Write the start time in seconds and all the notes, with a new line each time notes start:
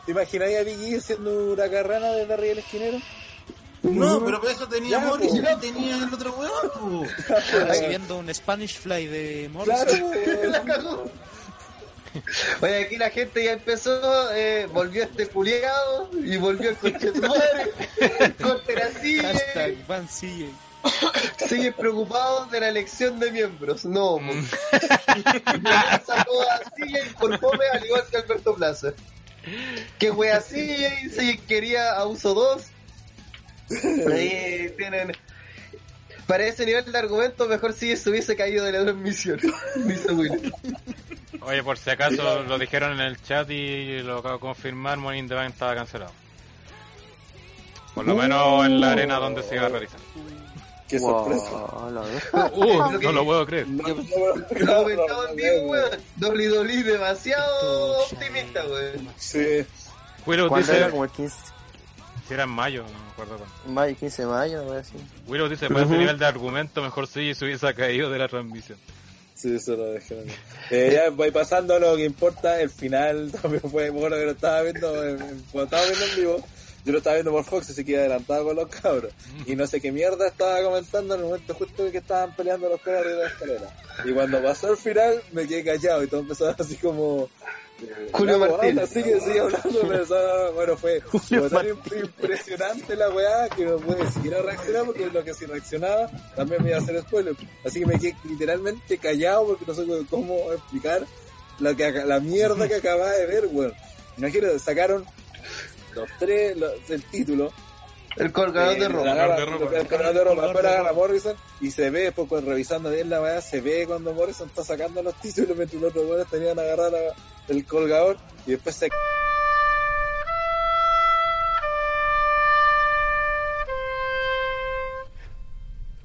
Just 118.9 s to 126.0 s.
118.90 D5
120.25 E5
121.61 D5
123.67 C5